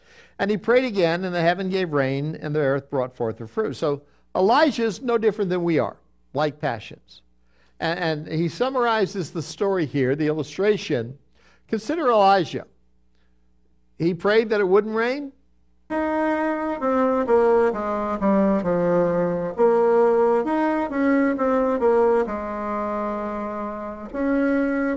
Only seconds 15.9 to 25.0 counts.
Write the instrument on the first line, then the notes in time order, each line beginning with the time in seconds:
bassoon
15.90 D#4
16.80 C4
17.26 A#3
17.72 G#3
18.20 G3
18.62 F3
19.56 A#3
20.44 D#4
20.90 C#4
21.37 C4
21.79 A#3
22.26 G#3
24.13 C#4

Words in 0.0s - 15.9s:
And he prayed again, and the heaven gave rain, and the earth brought forth her fruit. So Elijah is no different than we are, like passions. And, and he summarizes the story here, the illustration. Consider Elijah. He prayed that it wouldn't rain,